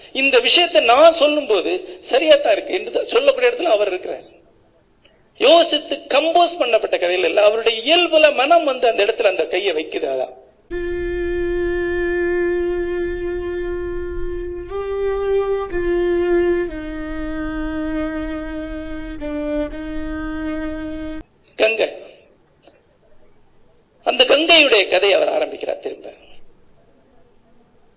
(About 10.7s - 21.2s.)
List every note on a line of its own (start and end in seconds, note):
10.70 14.70 F4
14.70 15.70 G4
15.70 16.68 F4
16.68 19.18 D#4
19.19 19.69 D4
19.71 21.21 D#4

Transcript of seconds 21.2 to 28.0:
கங்கை. அந்த கங்கையுடைய கதை அவர் ஆரம்பிக்கிறார் திரும்ப.